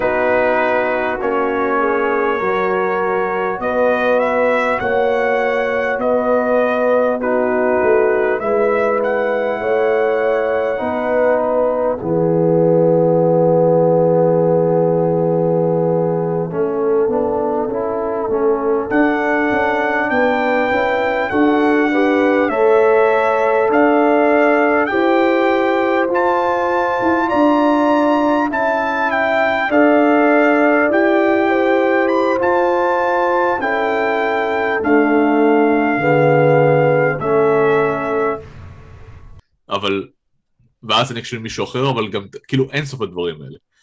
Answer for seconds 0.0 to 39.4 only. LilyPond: <<
  \new Staff \with { instrumentName = "trumpet" } { \time 4/4 \tempo 4 = 50 b'4 cis''2 dis''8 e''8 | fis''4 dis''4 b'4 e''8 fis''8~ | fis''4. e''2~ e''8~ | e''2.~ e''8. fis''16~ |
fis''8. g''4 fis''4 e''4 f''16~ | f''8. g''4 a''4 ais''4 a''16~ | a''16 g''8 f''4 g''4 b''16 a''4 | g''4 f''2 e''4 | }
  \new Staff \with { instrumentName = "horn" } { \time 4/4 fis'4. gis'8 ais'4 b'4 | cis''4 b'4 fis'4 b'4 | cis''4 b'4 gis'2~ | gis'4.~ gis'16 a'2~ a'16~ |
a'8. b'4 a'8 b'8 cis''4 d''16~ | d''8. c''2 d''4 e''16~ | e''8. d''4. c''4.~ c''16 | a'2 gis'4 a'4 | }
  \new Staff \with { instrumentName = "trombone" } { \time 4/4 dis'4 cis'4 fis'2~ | fis'2 dis'4 e'4~ | e'4 dis'4 b2~ | b4.~ b16 cis'8 d'8 e'8 cis'8 d'16~ |
d'4~ d'16 e'8 fis'8 g'8 a'4~ a'16~ | a'8. g'4 f'2 e'16~ | e'8. a'4 g'4~ g'16 f'4 | e'4 a4 b4 cis'4 | }
  \new Staff \with { instrumentName = "tuba" } { \time 4/4 b4 ais4 fis4 b4 | ais4 b4. a8 gis4 | a4 b4 e2~ | e4.~ e16 a8 b8 cis'8 a8 d'16~ |
d'16 cis'8 b8 cis'8 d'4 a4 d'16~ | d'8. e'4 f'8. e'16 d'4 cis'16~ | cis'8. d'4 e'4~ e'16 f'4 | cis'4 d'4 d4 a4 | }
>>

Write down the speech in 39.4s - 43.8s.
אבל... ואז אני אקשיב למישהו אחר, אבל גם, כאילו, אין סוף הדברים האלה.